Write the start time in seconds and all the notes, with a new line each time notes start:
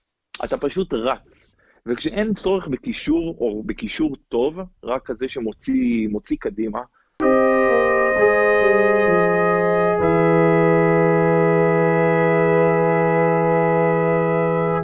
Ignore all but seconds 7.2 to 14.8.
7.20 C4 G4 C5 D#5
7.68 A#3
8.15 G#3 G#4
8.60 G3
9.06 F3
9.98 E3 B4 E5